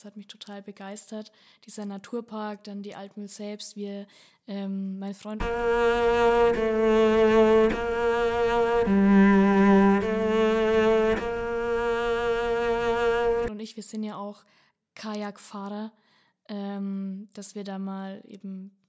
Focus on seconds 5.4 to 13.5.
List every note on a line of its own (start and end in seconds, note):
5.40 6.54 A#3
6.55 7.70 A3
7.72 8.86 A#3
8.86 10.01 G3
10.02 11.17 A3
11.17 13.48 A#3